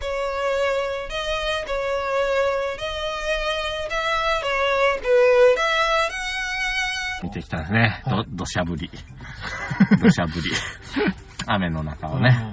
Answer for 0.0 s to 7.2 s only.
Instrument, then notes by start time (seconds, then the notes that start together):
violin
0.01 C#5
1.09 D#5
1.67 C#5
2.78 D#5
3.89 E5
4.42 C#5
5.03 B4
5.56 E5
6.09 F#5